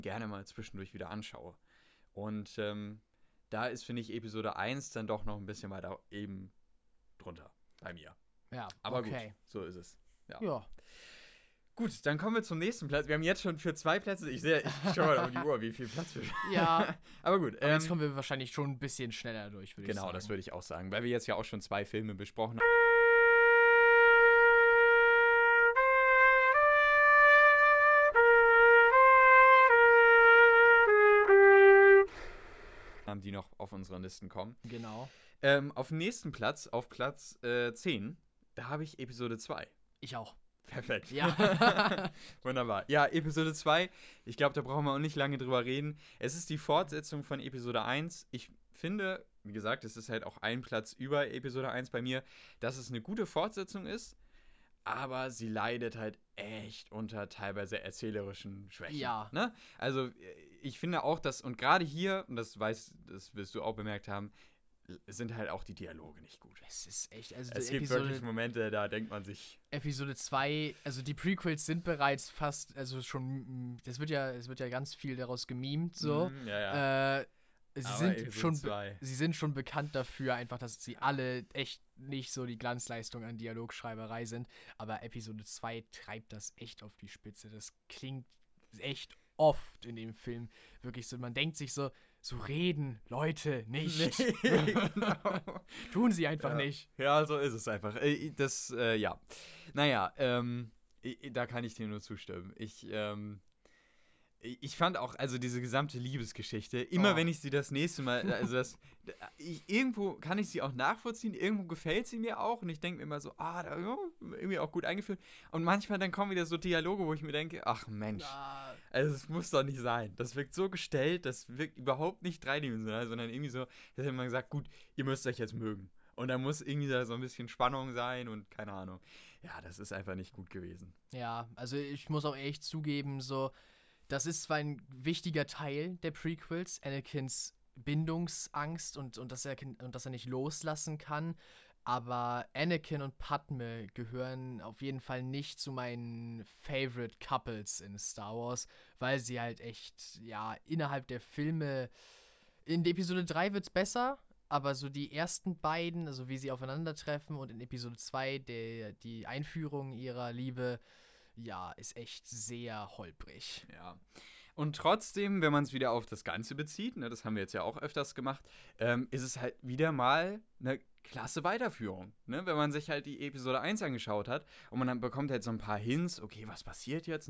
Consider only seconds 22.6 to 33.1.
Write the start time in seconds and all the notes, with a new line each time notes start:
22.60 A#4
25.75 C5
26.53 D5
28.14 A#4
28.91 C5
29.69 A#4
30.87 G#4
31.28 G4